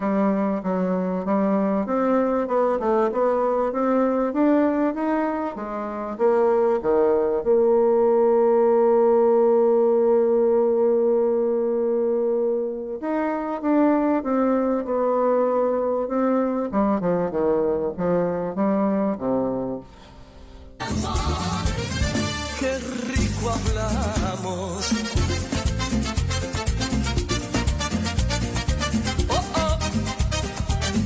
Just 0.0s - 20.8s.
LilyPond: \new Staff \with { instrumentName = "bassoon" } { \time 4/4 \tempo 4 = 97 g4 fis4 g4 c'4 | b8 a8 b4 c'4 d'4 | dis'4 gis4 ais4 dis4 | ais1~ |
ais1~ | ais4 dis'4 d'4 c'4 | b2 c'4 g8 f8 | dis4 f4 g4 c4 | }